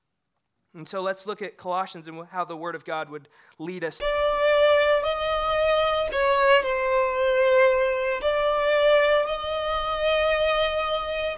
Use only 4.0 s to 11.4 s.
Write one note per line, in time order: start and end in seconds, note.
4.00 5.03 D5
5.03 6.08 D#5
6.11 6.63 C#5
6.63 8.21 C5
8.21 9.26 D5
9.26 11.36 D#5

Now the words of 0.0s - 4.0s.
And so let's look at Colossians and how the Word of God would lead us